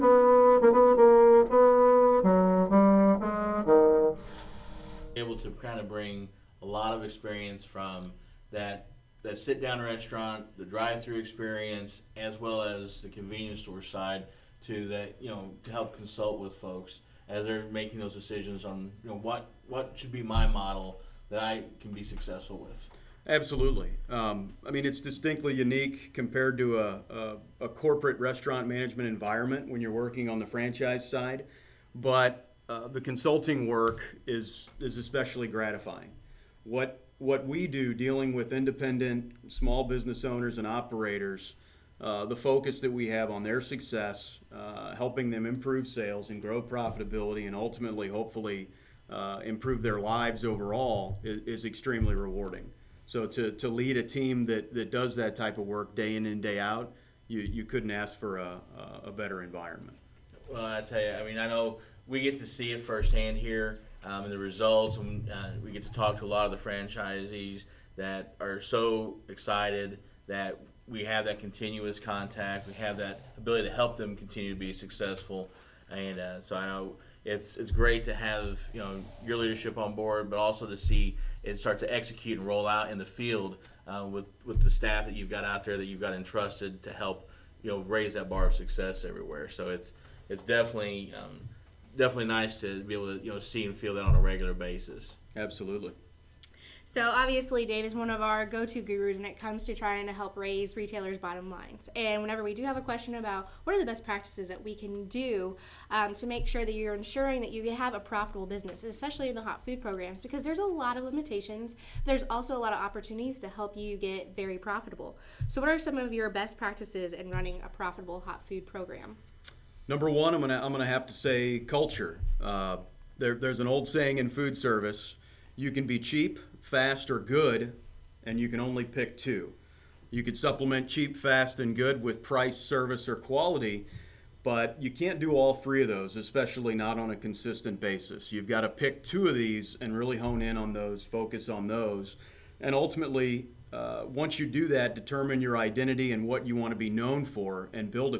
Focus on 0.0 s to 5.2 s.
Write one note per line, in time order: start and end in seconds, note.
0.00 0.60 B3
0.60 0.72 A#3
0.72 0.96 B3
0.96 1.44 A#3
1.49 2.22 B3
2.23 2.69 F#3
2.69 3.18 G3
3.20 3.65 G#3
3.65 4.14 D#3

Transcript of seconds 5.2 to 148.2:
able to kind of bring a lot of experience from that that sit down restaurant, the drive through experience, as well as the convenience store side to that you know to help consult with folks as they're making those decisions on you know what what should be my model that I can be successful with. Absolutely. Um, I mean, it's distinctly unique compared to a, a, a, corporate restaurant management environment when you're working on the franchise side, but uh, the consulting work is is especially gratifying. What what we do dealing with independent small business owners and operators, uh, the focus that we have on their success, uh, helping them improve sales and grow profitability, and ultimately, hopefully, uh, improve their lives overall is, is extremely rewarding. So to, to lead a team that, that does that type of work day in and day out, you, you couldn't ask for a, a better environment. Well, I tell you, I mean, I know we get to see it firsthand here um, in the results, and uh, we get to talk to a lot of the franchisees that are so excited that we have that continuous contact, we have that ability to help them continue to be successful, and uh, so I know it's it's great to have you know your leadership on board, but also to see it start to execute and roll out in the field uh, with with the staff that you've got out there that you've got entrusted to help you know raise that bar of success everywhere. So it's it's definitely um, definitely nice to be able to you know see and feel that on a regular basis. Absolutely. So obviously, Dave is one of our go-to gurus when it comes to trying to help raise retailers' bottom lines. And whenever we do have a question about what are the best practices that we can do um, to make sure that you're ensuring that you have a profitable business, especially in the hot food programs, because there's a lot of limitations. There's also a lot of opportunities to help you get very profitable. So, what are some of your best practices in running a profitable hot food program? Number one, I'm gonna I'm gonna have to say culture. Uh, there, there's an old saying in food service you can be cheap, fast, or good, and you can only pick two. You could supplement cheap, fast, and good with price, service, or quality, but you can't do all three of those, especially not on a consistent basis. You've got to pick two of these and really hone in on those, focus on those, and ultimately, uh, once you do that, determine your identity and what you want to be known for, and build a